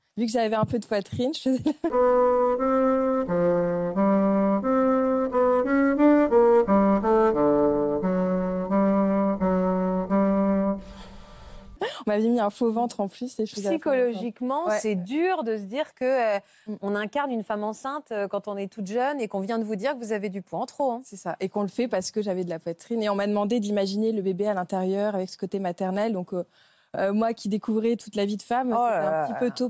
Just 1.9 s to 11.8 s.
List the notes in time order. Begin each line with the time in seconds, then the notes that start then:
1.90 B3
2.57 C4
3.27 F3
3.94 G3
4.61 C4
5.31 B3
5.63 C#4
5.96 D4
6.29 A#3
6.66 G3
7.01 A3
7.33 D3
8.01 F#3
8.68 G3
9.39 F#3
10.08 G3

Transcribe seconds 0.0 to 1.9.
Vu que j'avais un peu de poitrine, je faisais-